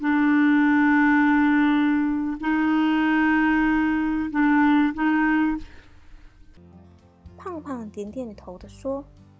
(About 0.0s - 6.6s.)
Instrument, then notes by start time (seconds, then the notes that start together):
clarinet
0.00 D4
2.40 D#4
4.30 D4
4.94 D#4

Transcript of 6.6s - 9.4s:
胖胖点点头的说